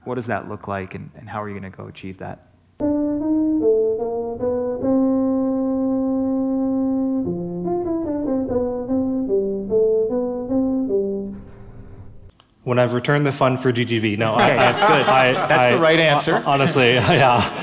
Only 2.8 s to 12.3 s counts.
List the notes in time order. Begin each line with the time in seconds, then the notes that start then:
2.80 D4
3.20 D#4
3.60 A3
3.98 A#3
4.39 B3
4.81 C4
7.25 F3
7.64 F4
7.85 E4
8.05 D4
8.26 C4
8.48 B3
8.87 C4
9.27 G3
9.69 A3
10.09 B3
10.48 C4
10.88 G3